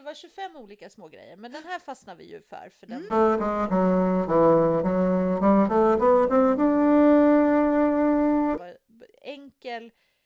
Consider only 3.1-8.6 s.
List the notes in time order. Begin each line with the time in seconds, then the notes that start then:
3.10 A3
3.39 G#3
3.69 F#3
4.27 E3
4.83 F#3
5.40 G3
5.68 A3
5.98 B3
6.29 C4
6.56 D4